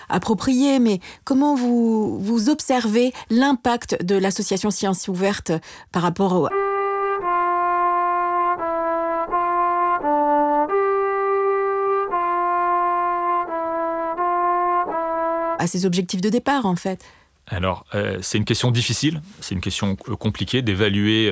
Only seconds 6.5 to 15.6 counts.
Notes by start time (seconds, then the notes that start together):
6.50 G4
7.20 F4
8.58 E4
9.30 F4
10.01 D4
10.68 G4
12.10 F4
13.47 E4
14.16 F4
14.90 E4